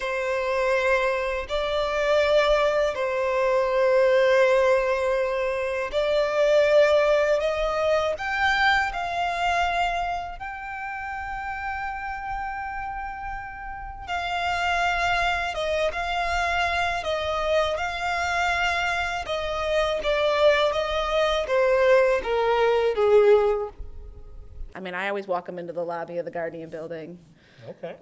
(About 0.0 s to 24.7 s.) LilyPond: \new Staff \with { instrumentName = "violin" } { \time 4/4 \tempo 4 = 81 c''2 d''2 | c''1 | d''2 dis''4 g''4 | f''2 g''2~ |
g''2. f''4~ | f''4 dis''8 f''4. dis''4 | f''2 dis''4 d''4 | dis''4 c''4 ais'4 gis'4 | }